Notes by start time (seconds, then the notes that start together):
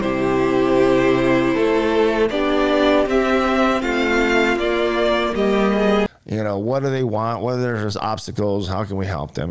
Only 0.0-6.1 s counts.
0.00 C3 E4 G4 C5
1.53 A3 A4
2.29 B3 D4 G4 D5
3.06 C4 E5
3.81 A3 F4 F5
4.56 A#3 D5
4.62 A#3
5.34 G3 G4 D#5
5.73 G#4